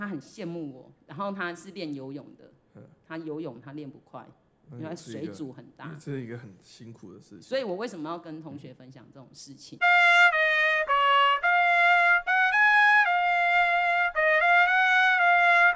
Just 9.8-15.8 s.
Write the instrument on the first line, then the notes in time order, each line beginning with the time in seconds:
trumpet
9.81 F5
10.31 D#5
10.87 C#5
11.42 F5
12.26 F#5
12.51 G#5
13.05 F5
14.15 D#5
14.40 F5
14.66 F#5
15.19 F5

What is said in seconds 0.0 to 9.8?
他很羡慕我，然后他是练游泳的，他游泳他练不快，因为水阻很大。这是一个很辛苦的事情。所以我为什么要跟同学分享这种事情？